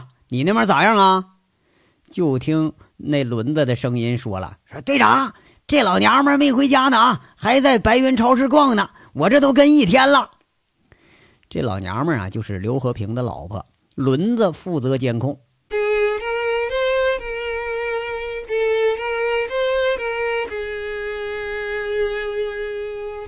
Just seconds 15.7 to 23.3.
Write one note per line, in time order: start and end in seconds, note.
15.71 16.20 G#4
16.20 16.69 A#4
16.69 17.19 C5
17.19 18.45 A#4
18.48 18.97 A4
18.97 19.47 A#4
19.49 19.97 C5
19.97 20.47 A#4
20.49 23.26 G#4